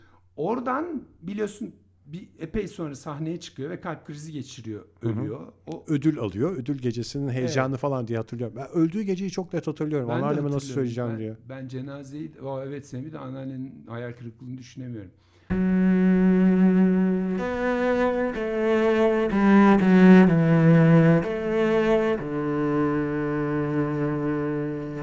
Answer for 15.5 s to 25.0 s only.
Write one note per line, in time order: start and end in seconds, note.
15.50 17.38 F#3
17.38 18.33 B3
18.34 19.30 A3
19.31 19.79 G3
19.80 20.27 F#3
20.27 21.22 E3
21.23 22.18 A3
22.18 25.03 D3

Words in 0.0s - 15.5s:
Oradan biliyorsun bir epey sonra sahneye çıkıyor ve kalp krizi geçiriyor, ölüyor. O Ödül alıyor. Ödül gecesinin heyecanı falan diye hatırlıyorum. Ben öldüğü geceyi çok net hatırlıyorum. Ben Anneanneme nasıl söyleyeceğim ben, diye. Ben cenazeyi, o evet senin bir de anneannenin hayal kırıklığını düşünemiyorum.